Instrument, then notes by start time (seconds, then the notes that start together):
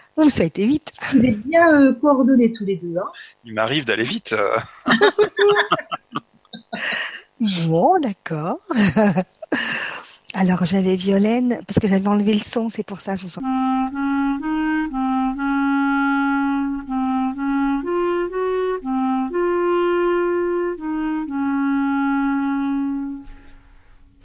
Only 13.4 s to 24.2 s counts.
clarinet
13.40 C4
13.91 C#4
14.39 D#4
14.89 C4
15.34 C#4
16.86 C4
17.33 C#4
17.83 F4
18.29 F#4
18.81 C4
19.30 F4
20.76 D#4
21.26 C#4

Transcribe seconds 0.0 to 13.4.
Ouh, ça a été vite. Vous êtes bien euh, coordonnés tous les deux. Hein Il m'arrive d'aller vite. euh. Bon, d'accord. Alors, j'avais Violaine, parce que j'avais enlevé le son, c'est pour ça que je vous